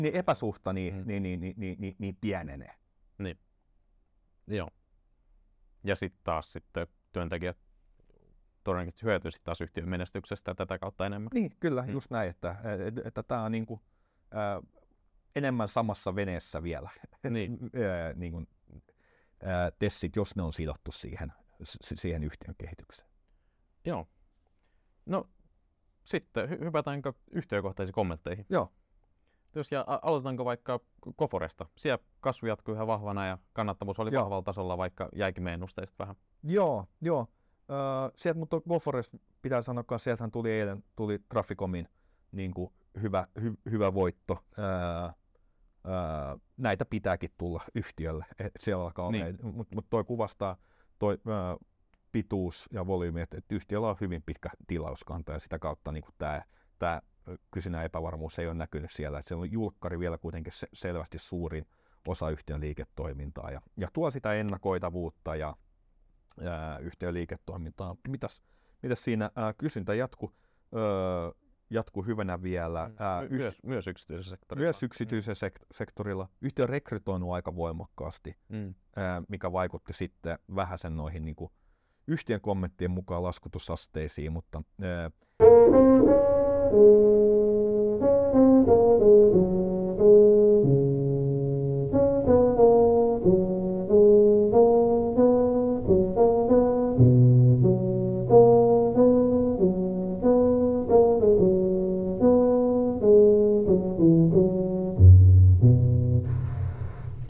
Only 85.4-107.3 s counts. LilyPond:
\new Staff \with { instrumentName = "tuba" } { \time 4/4 \tempo 4 = 92 ais8 c'8 cis'4 gis2 | cis'8 c'8 ais8 gis8 fis4 gis4 | cis2 cis'8 b8 ais4 | fis4 gis4 ais4 b4 |
fis8 ais8 b8. b,4 fis4 ais16~ | ais8. b4 fis4 b4 ais16~ | ais16 gis16 fis4~ fis16 b4~ b16 gis4 | fis8 e8 fis4 fis,4 b,4 | }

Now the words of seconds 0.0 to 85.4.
niin epäsuhta niin, Mm. niin, niin, niin, niin, niin, niin pienenee. Niin. Joo. Ja sitten taas sitten työntekijät todennäköisesti hyötyy sitten taas yhtiön menestyksestä tätä kautta enemmän. Niin, kyllä, Mm. just näin, että, että, että tämä on niin kuin, ää, enemmän samassa veneessä vielä, Niin. ää, niin kuin, ää, tessit, jos ne on sidottu siihen, s- siihen yhtiön kehitykseen. Joo. No sitten hy- hypätäänkö yhtiökohtaisiin kommentteihin? Joo, Jos ja aloitetaanko vaikka Koforesta. Siellä kasvu jatkuu ihan vahvana ja kannattavuus oli Joo. vahvalla tasolla, vaikka jäikin meidän ennusteista vähän. joo, joo. Öö, sieltä, mutta Goforest pitää sanoa, että sieltähän tuli eilen tuli Traficomin niin kuin hyvä, hy, hyvä voitto. Öö, öö, näitä pitääkin tulla yhtiölle. Et siellä alkaa Niin. mutta mut toi kuvastaa toi öö, pituus ja volyymi, että, että yhtiöllä on hyvin pitkä tilauskanta ja sitä kautta niin tämä tää kysynnän epävarmuus ei ole näkynyt siellä. Et siellä on julkkari vielä kuitenkin se, selvästi suurin osa yhtiön liiketoimintaa ja, ja tuo sitä ennakoitavuutta ja ää, yhtiön liiketoimintaa. Mitäs, mitäs siinä ää, kysyntä jatku, öö, jatku hyvänä vielä? Ää, My- yhti- myös, myös yksityisessä sektorilla. myös yksityisellä sekt- sektorilla. Yhtiö on rekrytoinut aika voimakkaasti, Mm. ää, mikä vaikutti sitten vähäsen noihin niin kuin yhtiön kommenttien mukaan laskutusasteisiin, mutta ää,